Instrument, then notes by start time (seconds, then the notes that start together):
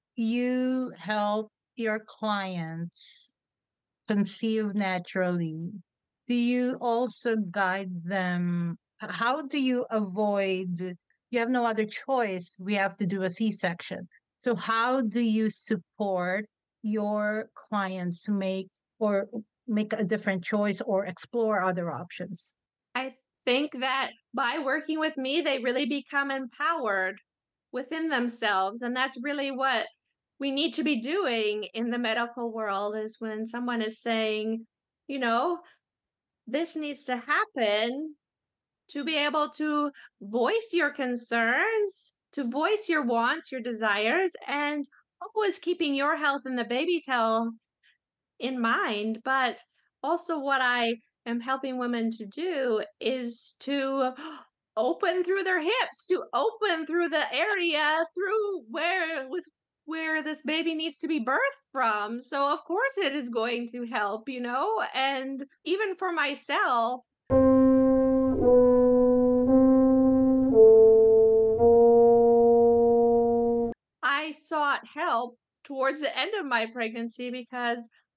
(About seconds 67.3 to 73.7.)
tuba
67.30 C4
68.41 B3
69.47 C4
70.51 A3
71.57 A#3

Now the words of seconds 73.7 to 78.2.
I sought help towards the end of my pregnancy because